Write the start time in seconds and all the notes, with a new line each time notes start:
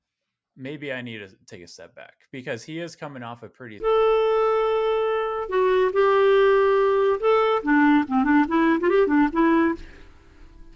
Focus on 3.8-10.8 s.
3.80 A4
5.49 F#4
5.92 G4
7.20 A4
7.62 D4
8.07 C4
8.24 D4
8.47 E4
8.80 F4
8.89 G4
9.07 D4
9.32 E4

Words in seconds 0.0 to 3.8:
maybe I need to take a step back because he is coming off a pretty